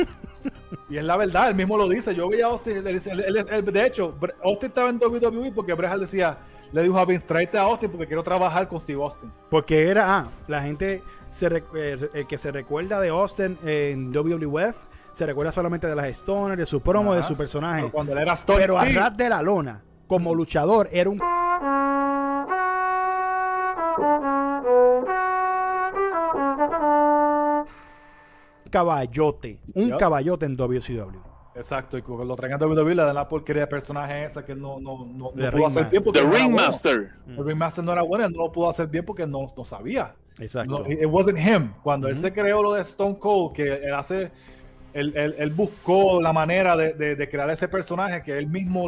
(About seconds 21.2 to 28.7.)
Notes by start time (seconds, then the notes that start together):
21.20 F4
21.60 C#4
22.49 F#4
23.76 E4
24.00 D4
24.20 C#4
24.62 B3
25.07 F#4
25.95 G4
26.12 E4
26.36 C#4
26.57 D4
26.70 E4
26.79 D4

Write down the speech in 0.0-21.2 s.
y es la verdad, él mismo lo dice. Yo veía a Austin. él- él- él- él- de hecho, Austin estaba en WWE porque Bret Hart decía, le dijo a Vince, tráete a Austin porque quiero trabajar con Steve Austin. Porque era, ah, la gente, se eh, el que se recuerda de Austin en WWF, se recuerda solamente de las Stoner, de su promo, de su personaje. Pero cuando él era Stone Pero a ras de la lona, como luchador, era un